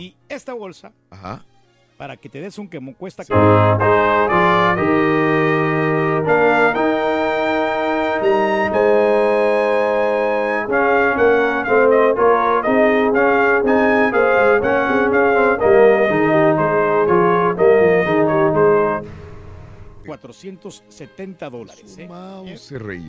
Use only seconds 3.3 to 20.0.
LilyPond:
<<
  \new Staff \with { instrumentName = "trumpet" } { \time 4/4 \tempo 4 = 122 gis'4 c''4 d''4 dis''4~ | dis''2 f''4 g''4~ | g''2 ais''4 gis''4~ | gis''2. f''4 |
fis''4 f''8 dis''8 cis''4 dis''4 | f''4 gis''4 f''4 fis''4 | f''4 dis''2 c''4 | cis''4 dis''4. cis''8 c''4 | }
  \new Staff \with { instrumentName = "horn" } { \time 4/4 dis'4 gis'2 ais'4~ | ais'1~ | ais'2. c''4~ | c''2. gis'4 |
ais'4 c''4 ais'4 gis'4~ | gis'2 c''4 cis''8 gis'8~ | gis'4 ais'4 gis'8 g'8 gis'4~ | gis'4 ais'4 gis'8 g'8 gis'4 | }
  \new Staff \with { instrumentName = "trombone" } { \time 4/4 c'4 dis'4 f'4 g'4~ | g'2 d'4 dis'4~ | dis'1~ | dis'2. cis'4~ |
cis'4 c'4 f'4 dis'4 | cis'4 dis'4 gis'4 cis'4~ | cis'8 c'8 ais4 dis'2 | f'4 ais4 dis'2 | }
  \new Staff \with { instrumentName = "tuba" } { \time 4/4 gis,4 gis4 f4 dis4~ | dis2 ais4 dis'4~ | dis'2 g4 gis4~ | gis2. cis'4 |
ais4 a4 ais4 c'4 | cis'4 c'4 ais8 gis8 ais8 c'8 | cis'4 g4 dis4 gis4 | f4 g8 f8 dis4 gis4 | }
>>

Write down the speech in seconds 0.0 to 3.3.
Y esta bolsa, Ajá. Para que te des un quemo, cuesta Sí.